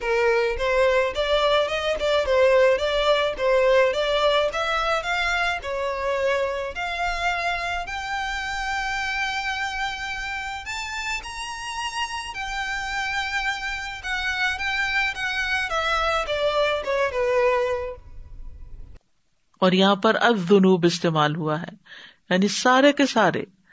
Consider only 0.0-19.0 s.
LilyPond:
\new Staff \with { instrumentName = "violin" } { \time 4/4 \tempo 4 = 107 ais'4 c''4 d''4 dis''8 d''8 | c''4 d''4 c''4 d''4 | e''4 f''4 cis''2 | f''2 g''2~ |
g''2. a''4 | ais''2 g''2~ | g''4 fis''4 g''4 fis''4 | e''4 d''4 cis''8 b'4. | }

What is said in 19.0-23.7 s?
اور یہاں پر اب جنوب استعمال ہوا ہے۔ یعنی سارے کے سارے۔